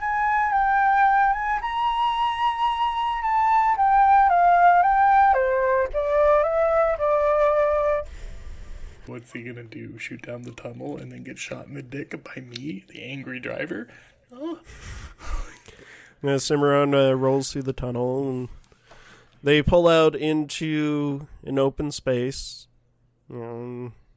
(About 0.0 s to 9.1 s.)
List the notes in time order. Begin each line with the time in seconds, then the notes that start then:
0.00 G#5
0.52 G5
1.32 G#5
1.61 A#5
3.22 A5
3.76 G5
4.29 F5
4.82 G5
5.33 C5
5.93 D5
6.43 E5
6.98 D5